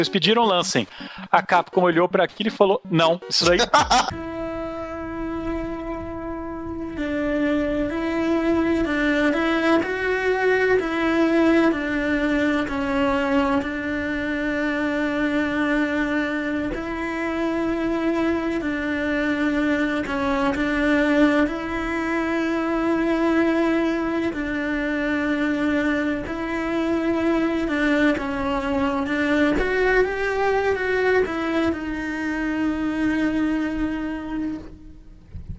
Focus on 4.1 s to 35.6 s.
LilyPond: \new Staff \with { instrumentName = "cello" } { \time 4/4 \tempo 4 = 63 e'2. d'4 | e'4 d'8 e'8 fis'4 e'4 | d'4 cis'4 d'2~ | d'4~ d'16 e'2 d'8.~ |
d'8. cis'8 d'4 e'4.~ e'16~ | e'4~ e'16 d'2 e'8.~ | e'8. d'8 cis'4 d'8 fis'8 g'8. | fis'8 e'8 dis'2. | }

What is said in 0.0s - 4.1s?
vocês pediram, lancem. A Capcom olhou pra aquilo e falou: Não, isso daí.